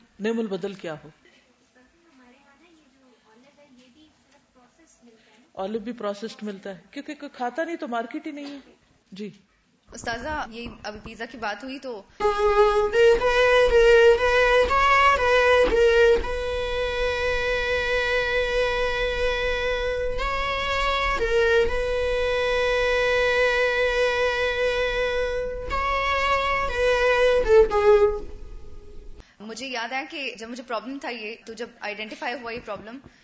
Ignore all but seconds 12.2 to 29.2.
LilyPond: \new Staff \with { instrumentName = "viola" } { \time 4/4 \tempo 4 = 120 gis'4. ais'8 b'4 ais'4 | b'4 cis''4 b'4 ais'4 | b'1~ | b'1 |
cis''2 ais'4 b'4~ | b'1~ | b'2. cis''4~ | cis''4 b'4. a'8 gis'4 | }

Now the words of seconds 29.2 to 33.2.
مجھے یاد ہے کہ جب مجھے پرابلم تھا یہ، تو جب آئیڈینٹیفائی ہوا یہ پرابلم